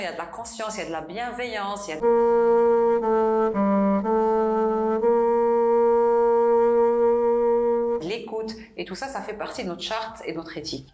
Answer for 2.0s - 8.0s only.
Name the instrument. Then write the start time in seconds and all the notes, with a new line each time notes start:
bassoon
2.00 A#3
3.00 A3
3.53 G3
4.02 A3
5.00 A#3